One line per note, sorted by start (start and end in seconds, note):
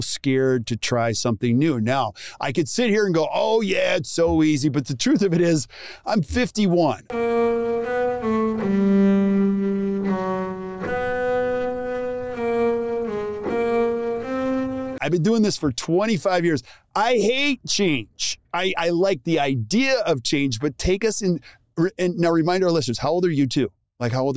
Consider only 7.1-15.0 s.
7.10 7.84 A#3
7.84 8.22 B3
8.22 8.59 A3
8.61 10.08 G3
10.08 10.83 F#3
10.86 12.35 B3
12.35 13.08 A#3
13.08 13.45 G#3
13.49 14.22 A#3
14.22 14.97 C4